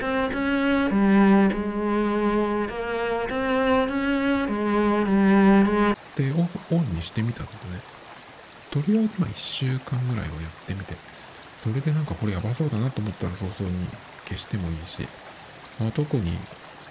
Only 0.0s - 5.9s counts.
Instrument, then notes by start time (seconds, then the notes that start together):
cello
0.00 C4
0.32 C#4
0.90 G3
1.52 G#3
2.69 A#3
3.29 C4
3.88 C#4
4.47 G#3
5.06 G3
5.65 G#3